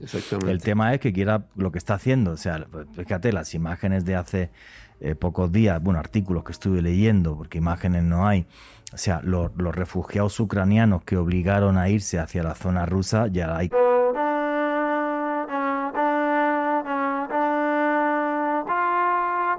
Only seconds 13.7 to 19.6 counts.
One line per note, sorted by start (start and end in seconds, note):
13.72 14.14 B3
14.14 15.48 D4
15.48 15.93 C#4
15.95 16.84 D4
16.84 17.29 C#4
17.30 18.65 D4
18.67 19.58 F4